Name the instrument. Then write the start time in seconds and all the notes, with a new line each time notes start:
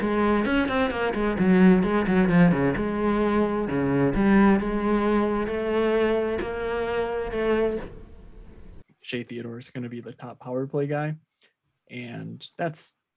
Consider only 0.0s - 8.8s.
cello
0.00 G#3
0.45 C#4
0.68 C4
0.90 A#3
1.14 G#3
1.38 F#3
1.83 G#3
2.07 F#3
2.29 F3
2.51 C#3
2.76 G#3
3.67 C#3
4.15 G3
4.59 G#3
5.47 A3
6.41 A#3
7.31 A3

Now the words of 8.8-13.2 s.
Shea Theodore is going to be the top power play guy, and that's